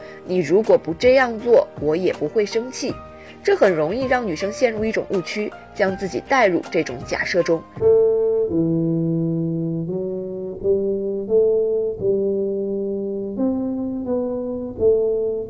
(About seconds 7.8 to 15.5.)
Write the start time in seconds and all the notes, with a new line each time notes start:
7.80 A3
8.49 E3
9.86 F#3
10.62 G3
11.27 A3
11.99 G3
13.36 C4
14.05 B3
14.78 A3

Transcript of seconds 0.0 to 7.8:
你如果不这样做，我也不会生气。这很容易让女生陷入一种误区，将自己带入这种假设中，